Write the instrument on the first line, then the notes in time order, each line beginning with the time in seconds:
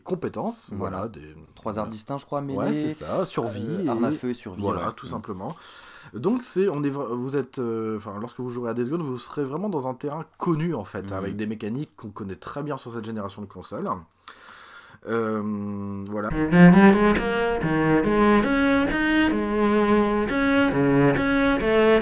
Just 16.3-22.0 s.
cello
16.31 D#3
16.52 F3
16.73 G3
16.93 G#3
17.18 A#3
17.62 D#3
18.04 G#3
18.43 C#4
18.91 D#4
19.31 G#3
20.29 C#4
20.71 C#3
21.16 C#4
21.60 A3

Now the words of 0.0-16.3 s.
compétences. Voilà, Voilà. des Trois arts distincts, je crois, mêlés. Ouais, c'est ça, survie. euh, et- armes à feu et survie. Voilà, ouais. tout simplement. Donc c'est, on est, vous êtes, euh, lorsque vous jouerez à Days Gone, vous serez vraiment dans un terrain connu en fait, Mhm. avec des mécaniques qu'on connaît très bien sur cette génération de consoles. Euh, voilà.